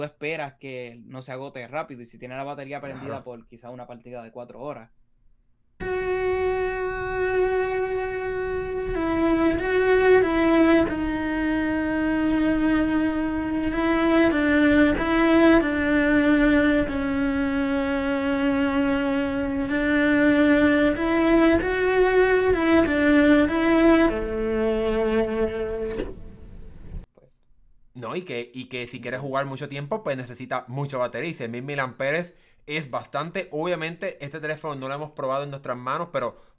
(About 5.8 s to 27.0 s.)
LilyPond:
\new Staff \with { instrumentName = "cello" } { \time 4/4 \tempo 4 = 95 fis'1~ | fis'4 e'4 fis'4 e'4 | dis'1~ | dis'8 e'4 d'4 e'4 d'8~ |
d'4. cis'2~ cis'8~ | cis'2 d'2 | e'4 fis'4. e'8 d'4 | e'4 a2. | }